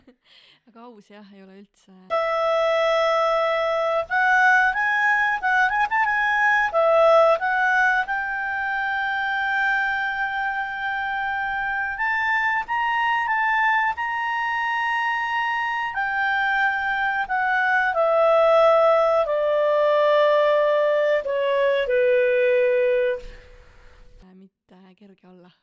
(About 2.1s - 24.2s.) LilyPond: \new Staff \with { instrumentName = "clarinet" } { \time 4/4 \tempo 4 = 91 e''2. fis''4 | gis''4 fis''8 gis''16 a''16 gis''4 e''4 | fis''4 g''2.~ | g''2. a''4 |
ais''4 a''4 ais''2~ | ais''4 g''2 fis''4 | e''2 d''2~ | d''4 cis''4 b'2 | }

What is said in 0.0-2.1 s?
aga aus jah, ei ole üldse